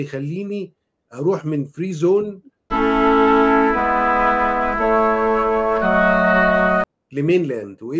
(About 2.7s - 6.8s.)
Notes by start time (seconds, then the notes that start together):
2.70 A3 C#4 E4 A4
3.72 G#3 B3 B4
4.77 A3 C#5
5.80 F#3 F#4 D#5